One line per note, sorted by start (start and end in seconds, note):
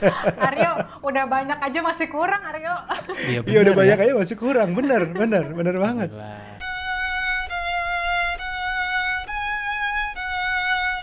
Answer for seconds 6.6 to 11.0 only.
6.60 7.48 F#5
7.49 8.37 F5
8.38 9.26 F#5
9.27 10.15 G#5
10.15 11.02 F#5